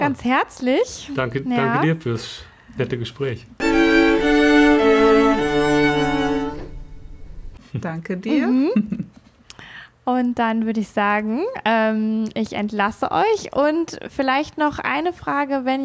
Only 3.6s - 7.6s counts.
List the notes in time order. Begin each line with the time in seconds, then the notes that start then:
3.60 C#4 E4 A4 A5
3.72 G5
4.21 D4 F#5
4.78 A3 C#4 E5
5.36 D3 D4 F#5
5.92 C#4